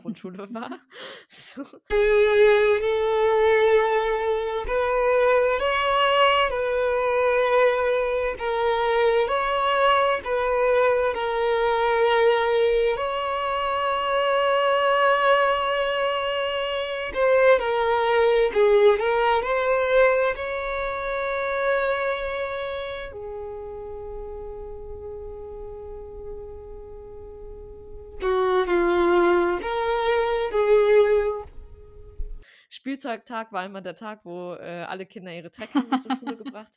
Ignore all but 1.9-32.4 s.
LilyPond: \new Staff \with { instrumentName = "violin" } { \time 4/4 \tempo 4 = 65 gis'4 a'2 b'4 | cis''4 b'2 ais'4 | cis''4 b'4 ais'2 | cis''1~ |
cis''8 c''8 ais'4 gis'8 ais'8 c''4 | cis''2. gis'4~ | gis'1~ | gis'8 fis'8 f'4 ais'4 gis'4 | }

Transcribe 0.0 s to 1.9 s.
Grundschule war. So,